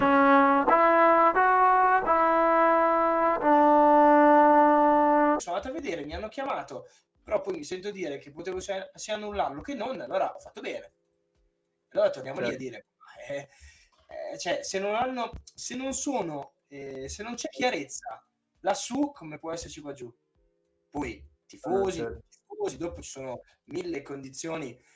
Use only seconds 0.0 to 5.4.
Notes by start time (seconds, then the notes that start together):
0.00 C#4
0.69 E4
1.35 F#4
2.05 E4
3.40 D4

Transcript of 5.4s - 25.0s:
sono andato a vedere, mi hanno chiamato, però poi mi sento dire che potevo sia, sia annullarlo che non, allora ho fatto bene. Allora torniamo certo. lì a certo. dire, eh, eh, cioè, se non hanno, se non sono, eh, se non c'è chiarezza lassù, come può esserci qua giù? Poi tifosi, ah, certo. tifosi dopo ci sono mille condizioni